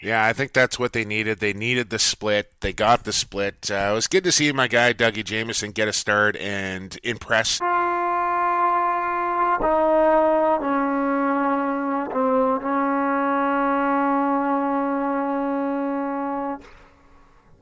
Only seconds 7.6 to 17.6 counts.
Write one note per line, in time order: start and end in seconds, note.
7.60 9.60 F4
9.62 10.60 D#4
10.60 12.10 C#4
12.11 12.60 C4
12.60 16.60 C#4